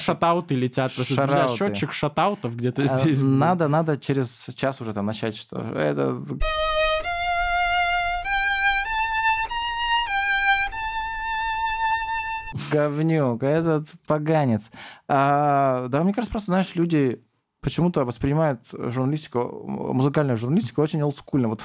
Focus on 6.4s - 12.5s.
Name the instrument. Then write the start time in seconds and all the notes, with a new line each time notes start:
violin
6.41 D#5
7.03 F5
8.23 G5
8.84 A5
9.49 A#5
10.06 G5
10.71 A5